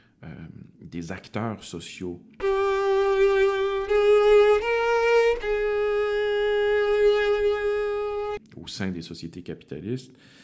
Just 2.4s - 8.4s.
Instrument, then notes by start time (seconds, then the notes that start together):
violin
2.40 G4
3.88 G#4
4.61 A#4
5.41 G#4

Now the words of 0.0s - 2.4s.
euh, des acteurs sociaux